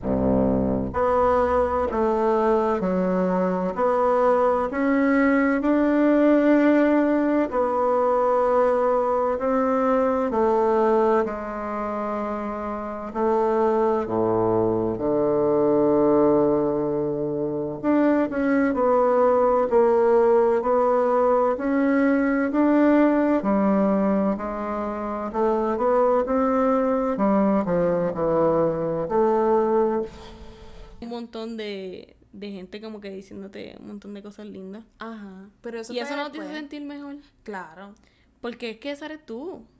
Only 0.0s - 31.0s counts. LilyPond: \new Staff \with { instrumentName = "bassoon" } { \time 4/4 \tempo 4 = 64 c,4 b4 a4 fis4 | b4 cis'4 d'2 | b2 c'4 a4 | gis2 a4 a,4 |
d2. d'8 cis'8 | b4 ais4 b4 cis'4 | d'4 g4 gis4 a8 b8 | c'4 g8 f8 e4 a4 | }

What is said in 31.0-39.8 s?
un montón de, de gente como que diciéndote un montón de cosas lindas. Ajá. Pero eso y eso no te hizo sentir mejor. Claro. Porque es que esa eres tú.